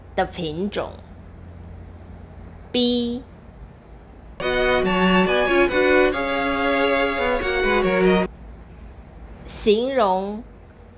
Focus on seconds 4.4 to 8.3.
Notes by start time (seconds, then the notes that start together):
4.40 B3 F#4 D#5 F#5
4.83 F#3 C#5 A5
5.26 B3 D5 G#5
5.46 C#4 F4 C#5
5.68 D4 F#4 B4 F#5
6.11 C#4 G#4 C#5 F5
7.17 B3
7.40 A#3 F#4 F#5
7.62 G#3 B4
7.82 F#3 A#4 C#5
8.03 D#5